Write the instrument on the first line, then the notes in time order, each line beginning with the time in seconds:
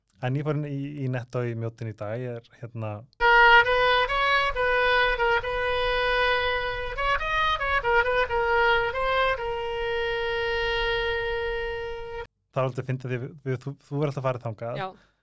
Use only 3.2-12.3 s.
oboe
3.20 A#4
3.64 B4
4.08 C#5
4.55 B4
5.18 A#4
5.42 B4
6.96 C#5
7.19 D#5
7.59 C#5
7.83 A#4
8.03 B4
8.29 A#4
8.93 C5
9.37 A#4